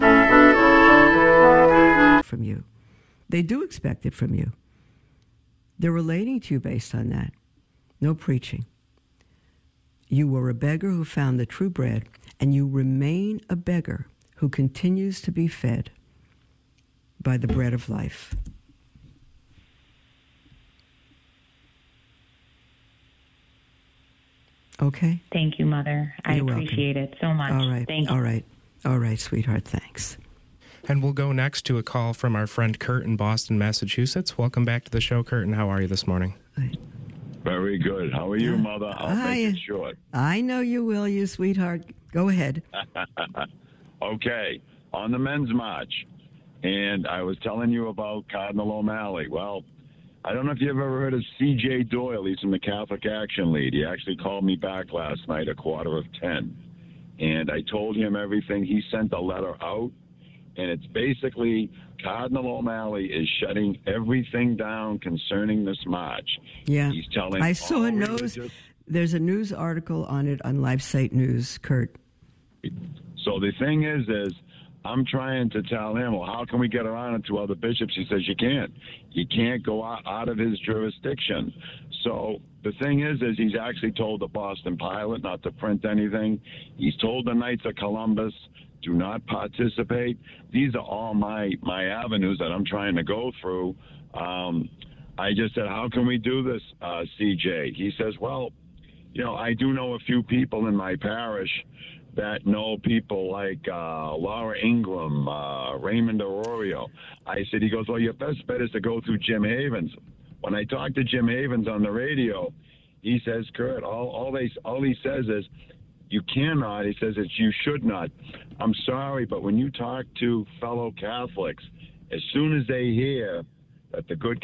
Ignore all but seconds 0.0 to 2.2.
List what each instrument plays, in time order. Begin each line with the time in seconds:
0.00 bassoon A2, clarinet C#4, oboe A4, flute E5
0.27 bassoon B2, clarinet D4
0.53 bassoon C#3, clarinet E4, flute C#5
0.85 bassoon D3
1.11 bassoon E3, flute B4
1.39 clarinet B3
1.69 clarinet E4, oboe G#4
1.94 clarinet D4